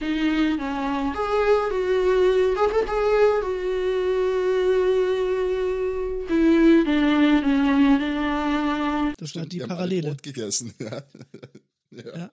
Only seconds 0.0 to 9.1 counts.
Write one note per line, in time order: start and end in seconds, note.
0.01 0.58 D#4
0.58 1.14 C#4
1.14 1.70 G#4
1.70 2.56 F#4
2.56 2.70 G#4
2.71 2.85 A4
2.87 3.41 G#4
3.41 6.27 F#4
6.29 6.85 E4
6.85 7.42 D4
7.42 7.99 C#4
7.99 9.13 D4